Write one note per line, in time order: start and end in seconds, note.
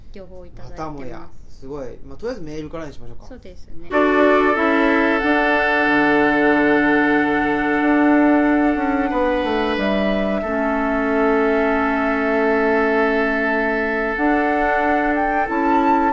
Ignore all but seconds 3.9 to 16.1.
3.90 4.56 D4
3.90 4.54 F#4
3.90 9.10 A4
3.90 4.55 D5
4.55 5.21 C#4
4.55 5.20 E4
4.55 5.19 E5
5.19 10.44 D4
5.19 5.87 D4
5.19 9.75 F#5
5.87 7.81 D3
7.81 8.76 D4
8.76 9.08 C#4
9.10 9.44 B3
9.10 10.40 B4
9.44 9.76 A3
9.77 10.42 G3
9.77 14.15 E5
10.42 14.16 A3
10.42 14.17 C#4
10.42 16.12 A4
14.15 15.47 D4
14.15 15.46 D4
14.15 15.13 F#5
15.14 15.47 G5
15.46 16.12 C#4
15.46 16.11 E4
15.46 16.12 A5